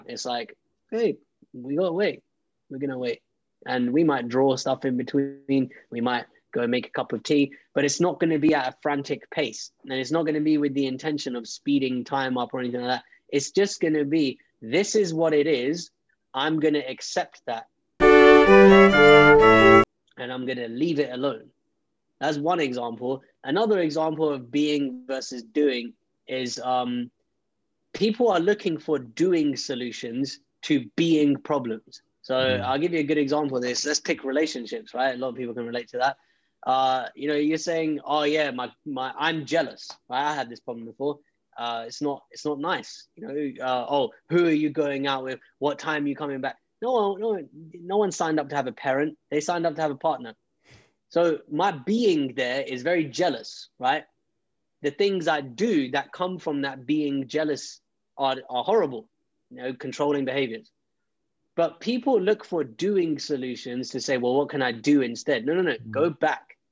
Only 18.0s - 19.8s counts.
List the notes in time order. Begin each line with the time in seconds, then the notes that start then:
18.00 D4 F#4 A4 D5
18.44 G3 G4 B4
18.68 C#5 E5
18.88 D3 A4 D5 F5
19.39 A2 C#5 E5
19.60 G4